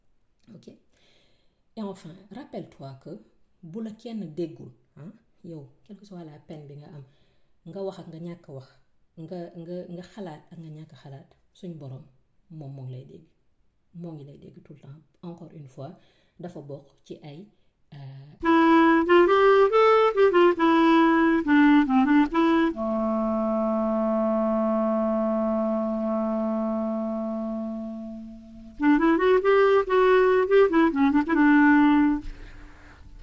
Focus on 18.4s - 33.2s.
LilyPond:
\new Staff \with { instrumentName = "clarinet" } { \time 4/4 \tempo 4 = 139 e'4. f'8 g'4 a'4 | g'8 f'8 e'2 d'4 | c'8 d'8 e'4 a2~ | a1~ |
a1~ | a1 | d'8 e'8 fis'8 g'4 fis'4. | g'8 e'8 cis'8 d'16 e'16 d'2 | }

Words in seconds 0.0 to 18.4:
Ok? Et enfin rappelle-toi que bu la kenn déggul ah yow que soit la peine bi nga am nga wax ak nga ñàkk wax nga nga nga xalaat encore une fois dafa bokk ci ay